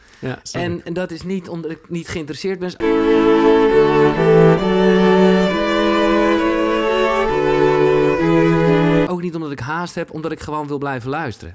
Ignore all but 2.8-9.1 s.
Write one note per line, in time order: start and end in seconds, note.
2.80 3.70 A3
2.80 3.73 C#4
2.80 3.69 E4
2.80 4.57 A4
3.69 4.16 D3
3.69 4.58 A3
3.69 4.14 F#4
4.16 4.58 E3
4.16 4.61 G4
4.57 5.48 F#3
4.57 5.47 F#4
4.57 5.48 A4
4.57 6.36 D5
5.48 6.39 G#3
5.48 6.86 E4
5.48 6.81 B4
6.37 7.28 A3
6.37 7.27 C#5
6.81 7.06 F#4
6.81 8.16 A4
7.06 7.29 G4
7.29 8.19 D3
7.29 8.17 F#4
7.29 9.07 B4
8.17 9.07 E3
8.17 8.62 E4
8.17 9.07 G#4
8.66 9.07 D4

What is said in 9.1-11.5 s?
Ook niet omdat ik haast heb. Omdat ik gewoon wil blijven luisteren.